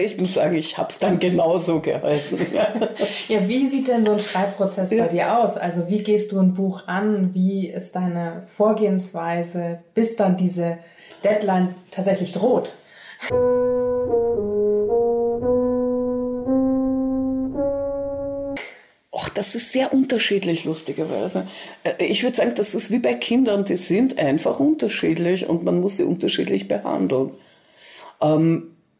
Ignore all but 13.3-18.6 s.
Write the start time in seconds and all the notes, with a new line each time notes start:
13.30 B3
14.09 A#3
14.35 G#3
14.88 A#3
15.41 B3
16.45 C4
17.54 C#4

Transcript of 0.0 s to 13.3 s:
ich muss sagen, ich habe es dann genauso gehalten. Ja, wie sieht denn so ein Schreibprozess Ja. bei dir aus? Also wie gehst du ein Buch an? Wie ist deine Vorgehensweise, bis dann diese Deadline tatsächlich droht?